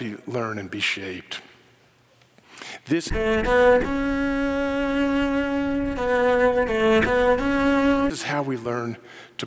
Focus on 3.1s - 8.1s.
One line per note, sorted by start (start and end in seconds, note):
3.13 3.44 A3
3.44 3.80 B3
3.84 5.96 C#4
5.96 6.67 B3
6.67 7.03 A3
7.05 7.39 B3
7.39 8.10 C#4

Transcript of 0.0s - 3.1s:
be, learn and be shaped. This